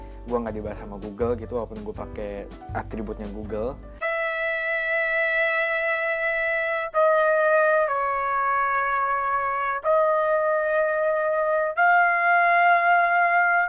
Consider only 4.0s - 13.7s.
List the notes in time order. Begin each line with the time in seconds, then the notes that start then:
4.00 E5
6.93 D#5
7.88 C#5
9.83 D#5
11.76 F5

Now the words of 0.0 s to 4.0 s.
Gue nggak dibayar sama Google gitu walaupun gue pakai atributnya Google.